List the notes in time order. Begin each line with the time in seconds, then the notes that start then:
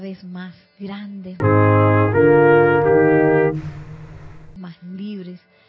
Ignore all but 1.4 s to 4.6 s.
1.40 G#2 C4 D#4 G#4
2.11 D3 A#3 F4 A#4
2.81 D#3 D#4 G4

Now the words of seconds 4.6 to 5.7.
más libres,